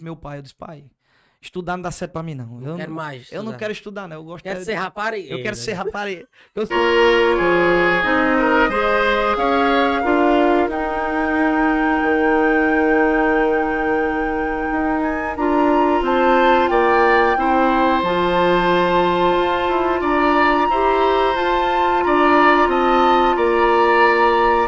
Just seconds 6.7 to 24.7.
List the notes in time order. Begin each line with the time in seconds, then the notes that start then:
6.70 A#3 F4 A#4 C#5
7.36 F3 G#4
8.02 C4 D#4 D#5
8.38 A#4
8.68 G#3 G#4 C5
9.36 C#4 C#5 F5
10.01 D4 F4 A#4
10.68 D#4 G5
12.02 D#3
14.71 D#4
15.01 G#5
15.36 D4 F4 A#5
16.01 C4 C5 A5
16.68 A#3 D5 G5
17.36 C4 E4 C5
18.02 F3 F4 A5
19.36 F4
19.68 E4
20.00 D4 D5 A#5
20.69 E4 G4 C5
21.34 F4 A5
22.03 D4 D5 A#5
22.67 C4 D#5 A5
23.36 A#3 D5 A#5